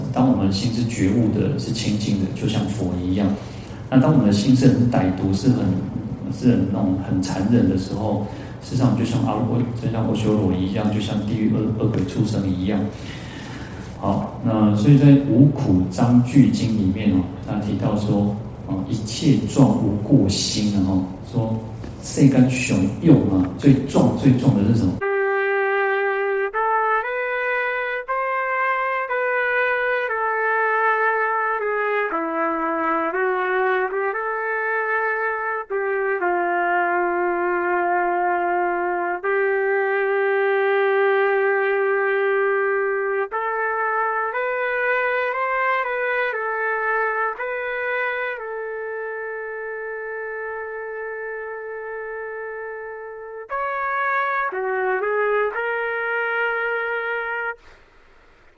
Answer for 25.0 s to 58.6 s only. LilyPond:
\new Staff \with { instrumentName = "trumpet" } { \time 4/4 \tempo 4 = 59 g'4. a'8 b'4 c''4 | b'4 a'4. gis'8 e'4 | fis'8. g'16 a'4. g'8 f'4~ | f'2 g'2~ |
g'2 a'4 b'4 | c''8 b'8 a'4 b'4 a'4~ | a'1 | cis''4 fis'8 gis'8 ais'2 | }